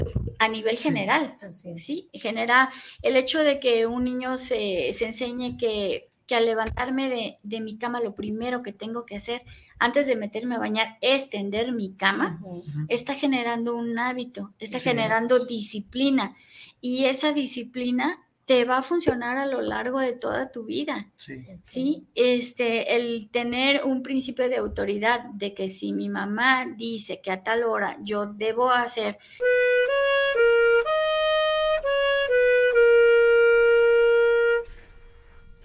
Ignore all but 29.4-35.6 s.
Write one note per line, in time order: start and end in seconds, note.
29.40 29.87 B4
29.87 30.35 C#5
30.35 30.82 A#4
30.84 31.79 D#5
31.83 32.28 C#5
32.28 32.73 B4
32.73 34.64 A#4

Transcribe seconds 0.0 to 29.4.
a nivel Sí. general. Así es. Sí, genera el hecho de que un niño se, se enseñe que, que al levantarme de, de mi cama lo primero que tengo que hacer antes de meterme a bañar es tender mi cama, está generando un hábito, está Sí. generando disciplina y esa disciplina te va a funcionar a lo largo de toda tu vida. Sí. Sí, este, el tener un principio de autoridad de que si mi mamá dice que a tal hora yo debo hacer